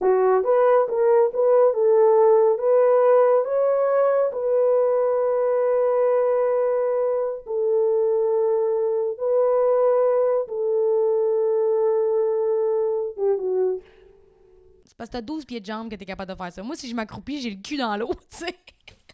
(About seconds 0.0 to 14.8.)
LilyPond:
\new Staff \with { instrumentName = "horn" } { \time 4/4 \tempo 4 = 139 fis'4 b'4 ais'4 b'4 | a'2 b'2 | cis''2 b'2~ | b'1~ |
b'4~ b'16 a'2~ a'8.~ | a'4~ a'16 b'2~ b'8.~ | b'16 a'2.~ a'8.~ | a'2~ a'8 g'8 fis'4 | }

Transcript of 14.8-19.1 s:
C'est parce que t'as 12 pieds de jambes que t'es capable de faire ça. Moi, si je m'accroupis, j'ai le cul dans l'eau, tu sais.